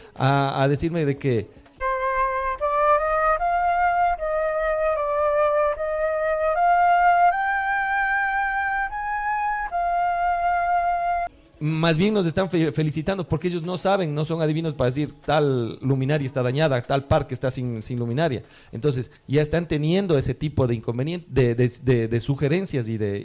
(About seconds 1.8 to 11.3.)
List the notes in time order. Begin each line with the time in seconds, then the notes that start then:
1.80 C5
2.60 D5
2.98 D#5
3.38 F5
4.18 D#5
4.96 D5
5.76 D#5
6.55 F5
7.31 G5
8.89 G#5
9.70 F5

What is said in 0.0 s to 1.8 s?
a decirme de que